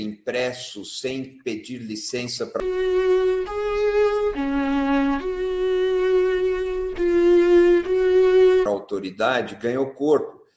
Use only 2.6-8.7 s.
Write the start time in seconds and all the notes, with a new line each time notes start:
2.60 F#4
3.46 G#4
4.34 C#4
5.19 F#4
6.97 F4
7.85 F#4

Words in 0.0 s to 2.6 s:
impresso sem pedir licença para